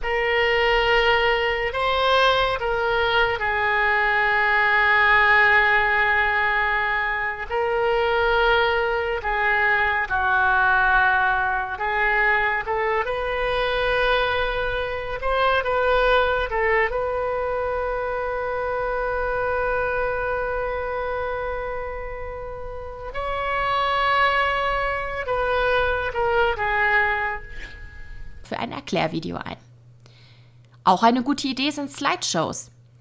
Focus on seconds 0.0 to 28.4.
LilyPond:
\new Staff \with { instrumentName = "oboe" } { \time 4/4 \tempo 4 = 70 ais'2 c''4 ais'4 | gis'1~ | gis'8. ais'2 gis'4 fis'16~ | fis'4.~ fis'16 gis'4 a'8 b'8.~ |
b'4.~ b'16 c''8 b'4 a'8 b'16~ | b'1~ | b'2. cis''4~ | cis''4. b'4 ais'8 gis'4 | }